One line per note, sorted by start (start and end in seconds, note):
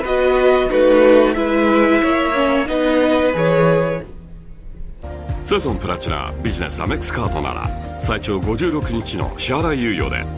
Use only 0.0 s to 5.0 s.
0.00 0.70 B3
0.00 0.69 F#4
0.00 0.66 B4
0.00 0.71 D#5
0.69 1.35 A3
0.69 1.35 D#4
0.69 1.35 F#4
0.69 1.33 B4
1.33 2.01 G#3
1.33 2.34 E4
1.33 2.02 B4
1.33 2.65 E5
2.02 2.69 A#3
2.02 2.68 C#5
2.34 2.66 C#4
2.66 3.34 B3
2.66 3.31 D#4
2.66 4.01 B4
2.66 3.33 D#5
3.33 3.99 E3
3.33 3.99 G#4
3.33 4.02 C#5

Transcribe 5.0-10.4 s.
セゾンプラチナビジネスアメックスカードなら最長56日の支払い猶予で